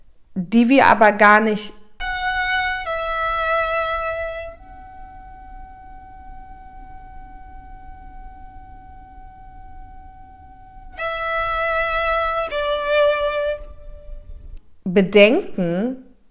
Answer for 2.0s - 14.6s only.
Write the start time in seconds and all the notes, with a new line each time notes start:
2.00 F#5
2.85 E5
4.56 F#5
10.98 E5
12.50 D5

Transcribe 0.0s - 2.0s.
die wir aber gar nicht